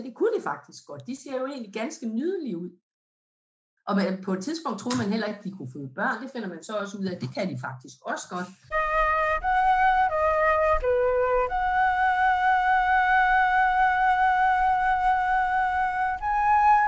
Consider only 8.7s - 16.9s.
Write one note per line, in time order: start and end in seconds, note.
8.70 9.40 D#5
9.41 10.09 F#5
10.09 10.78 D#5
10.82 11.48 B4
11.48 16.19 F#5
16.20 16.88 G#5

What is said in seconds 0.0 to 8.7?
at det kunne de faktisk godt. De ser jo egentlig ganske nydelige ud. Og man, på et tidspunkt troede man heller ikke, at de kunne føde børn. Det finder man så også ud af, at det kan de faktisk også godt.